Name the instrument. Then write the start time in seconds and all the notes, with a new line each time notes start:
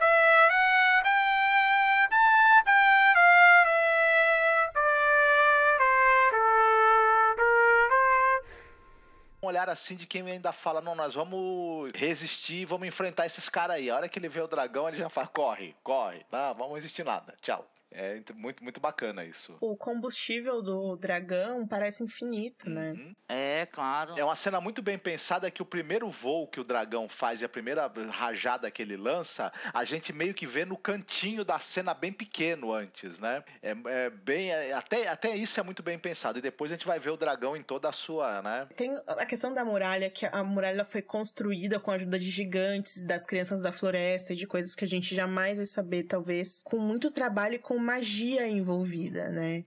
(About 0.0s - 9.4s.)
trumpet
0.00 E5
0.50 F#5
1.04 G5
2.10 A5
2.65 G5
3.15 F5
3.65 E5
4.75 D5
5.78 C5
6.32 A4
7.37 A#4
7.89 C5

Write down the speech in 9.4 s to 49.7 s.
olhar assim de quem ainda fala: não, nós vamos resistir, vamos enfrentar esses caras aí. A hora que ele vê o dragão, ele já fala: corre, corre, não, vamos resistir nada, tchau. É muito, muito bacana isso. O combustível do dragão parece infinito, né? uhum. né? É, claro. É uma cena muito bem pensada que o primeiro voo que o dragão faz e a primeira rajada que ele lança, a gente meio que vê no cantinho da cena bem pequeno antes, né? É, é bem. É, até, até isso é muito bem pensado. E depois a gente vai ver o dragão em toda a sua, né? Tem a questão da muralha, que a muralha foi construída com a ajuda de gigantes, das crianças da floresta e de coisas que a gente jamais vai saber, talvez, com muito trabalho e com magia envolvida, né?